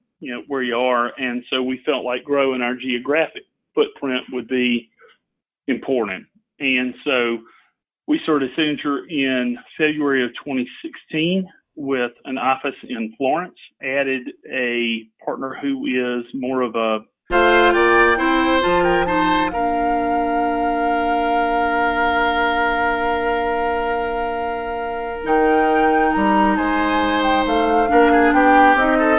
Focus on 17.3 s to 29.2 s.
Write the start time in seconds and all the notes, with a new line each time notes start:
17.30 A3 F4 C5 F5
17.72 A#3 D5 G5
18.16 C4 E4 C5
18.60 F3 F4 A5
18.83 A#4 G5
19.05 D#4 C5 A5
19.49 A#3 D4 A#4 F5
25.23 D#3 D#4 G5
26.12 G3 A#5
26.56 G#3 C5 G#5
27.22 G5
27.46 A3 F5
27.88 A#3 D4 A#4
28.12 G#4
28.32 B3 G4 G5
28.75 C4 D#4 D#5
28.98 A4